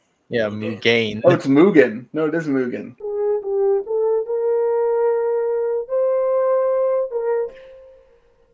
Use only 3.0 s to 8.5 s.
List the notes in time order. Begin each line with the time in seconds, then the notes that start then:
3.00 G#4
3.42 G4
3.86 A4
4.26 A#4
5.88 C5
7.11 A#4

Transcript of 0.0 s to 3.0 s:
Yeah, Mugen. Mugain. Oh, it's Mugen. No, it is Mugen.